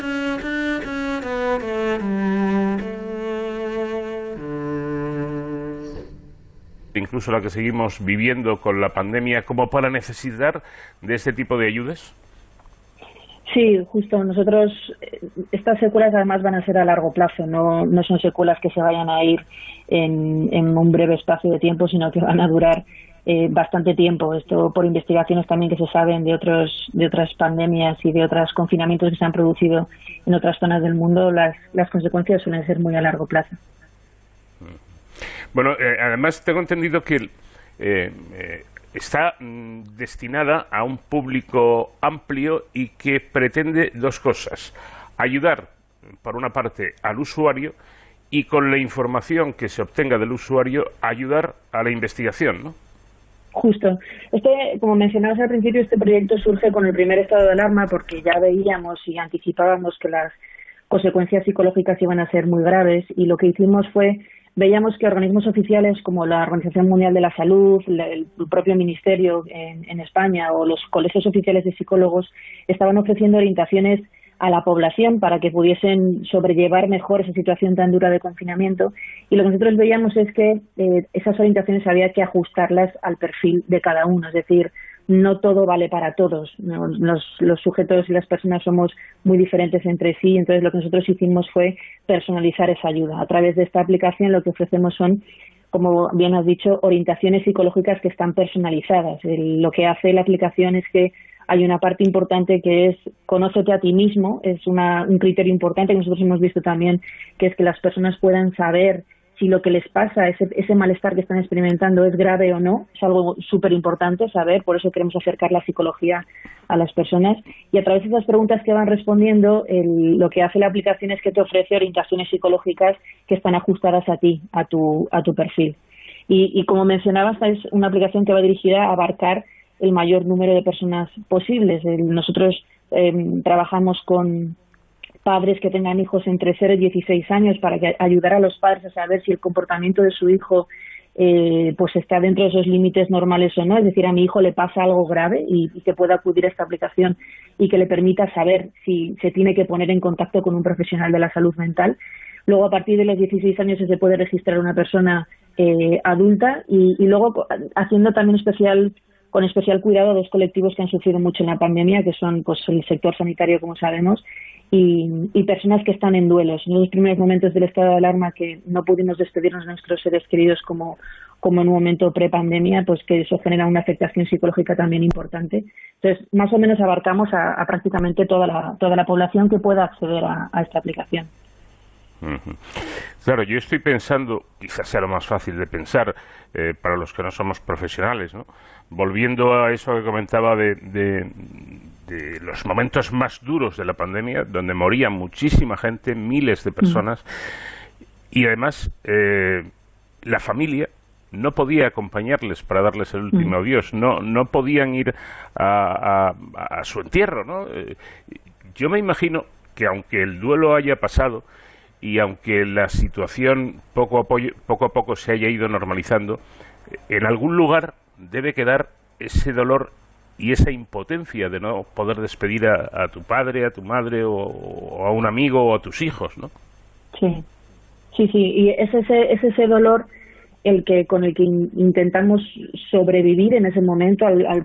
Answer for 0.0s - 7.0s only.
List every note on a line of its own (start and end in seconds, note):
0.00 0.39 C#4
0.42 0.81 D4
0.84 1.22 C#4
1.22 1.60 B3
1.60 2.00 A3
2.00 2.78 G3
2.80 4.36 A3
4.36 5.94 D3